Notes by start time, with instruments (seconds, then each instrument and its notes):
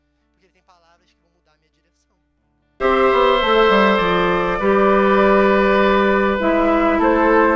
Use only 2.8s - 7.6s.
2.80 bassoon C4, clarinet G4, oboe C5, flute E5
3.12 bassoon B3
3.42 bassoon A3, clarinet A4
3.69 bassoon G3
3.96 bassoon F3, flute D5
4.59 bassoon G3, clarinet G4, oboe B4
6.39 bassoon G#3, clarinet E4, flute E5
6.98 bassoon A3, oboe A4, flute C5